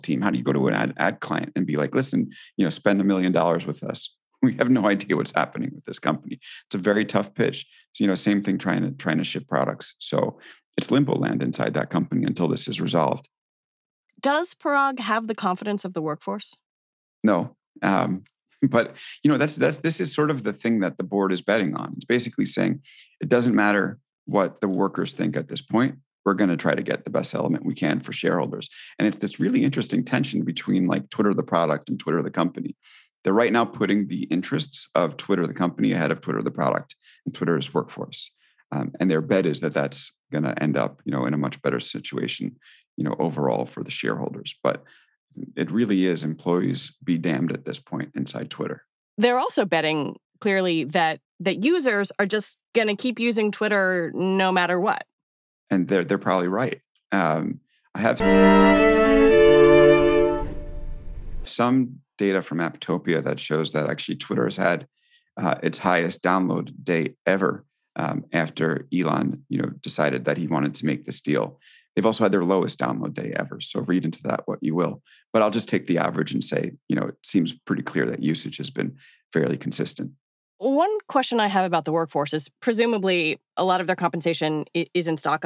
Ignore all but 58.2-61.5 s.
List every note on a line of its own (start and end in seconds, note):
58.20 58.76 G3
58.20 59.03 D4
58.20 58.76 A#4
58.20 59.30 E5
58.77 59.32 A3
58.77 60.44 A4
59.03 59.30 C#4
59.30 60.45 D3
59.30 60.41 F4
59.30 60.41 D5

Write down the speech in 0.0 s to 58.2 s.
team, how do you go to an ad, ad client and be like, listen, you know, spend a million dollars with us? We have no idea what's happening with this company. It's a very tough pitch. So, you know, same thing trying to trying to ship products. So it's limbo land inside that company until this is resolved. Does Parag have the confidence of the workforce? No. Um, but you know that's that's this is sort of the thing that the board is betting on. It's basically saying it doesn't matter what the workers think at this point we're going to try to get the best element we can for shareholders. And it's this really interesting tension between like twitter the product and twitter the company. They're right now putting the interests of twitter the company ahead of twitter the product and twitter's workforce. Um, and their bet is that that's going to end up you know in a much better situation you know overall for the shareholders. But it really is employees be damned at this point inside Twitter. They're also betting clearly that that users are just going to keep using Twitter no matter what. And they're they're probably right. Um, I have